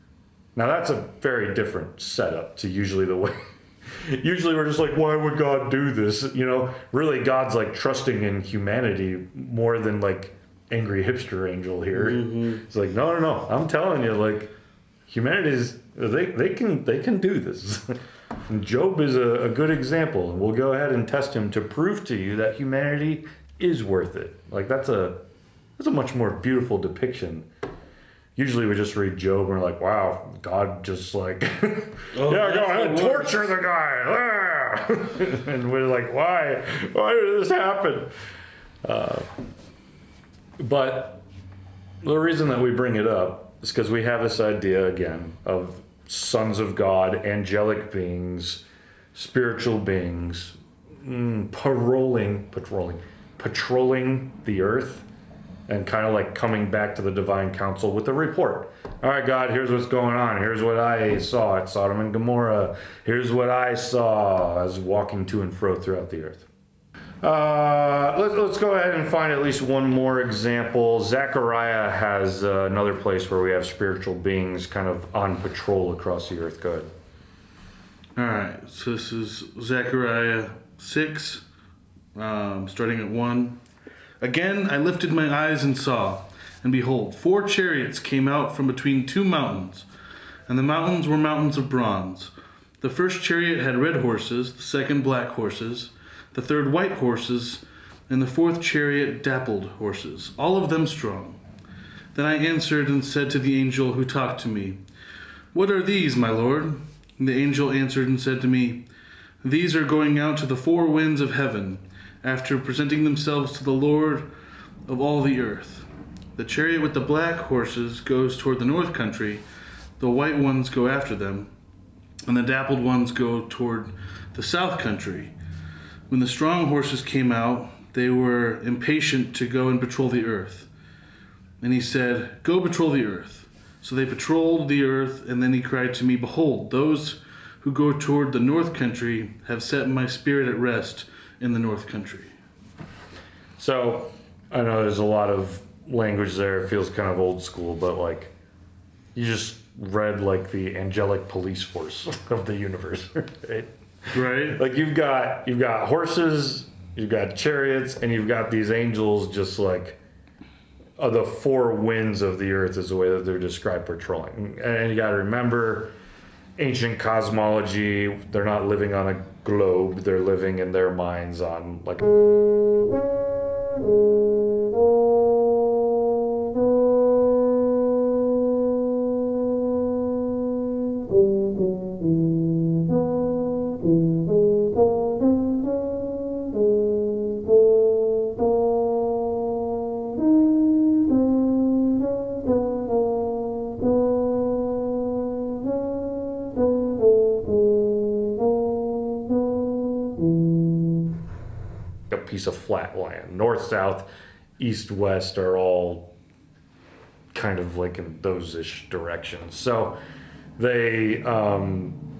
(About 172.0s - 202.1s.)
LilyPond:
\new Staff \with { instrumentName = "tuba" } { \time 4/4 \tempo 4 = 66 gis4 cis'4 gis4 ais4~ | ais4 b2.~ | b2 g8 fis8 e4 | b4 e8 gis8 ais8 c'8 cis'4 |
gis4 a4 ais2 | dis'4 c'4 cis'8 b8 ais4 | b2 cis'4 b8 a8 | gis4 ais4 b4 e4 | }